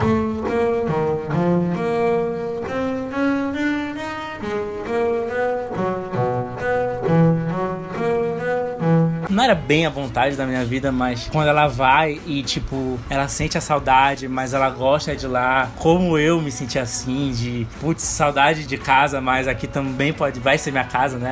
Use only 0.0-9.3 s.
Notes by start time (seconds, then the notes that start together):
0.00 A3
0.48 A#3
0.88 D#3
1.33 F3
1.75 A#3
2.68 C4
3.11 C#4
3.54 D4
3.96 D#4
4.41 G#3
4.86 A#3
5.28 B3
5.76 F#3
6.14 B2
6.60 B3
7.06 E3
7.50 F#3
7.96 A#3
8.38 B3
8.80 E3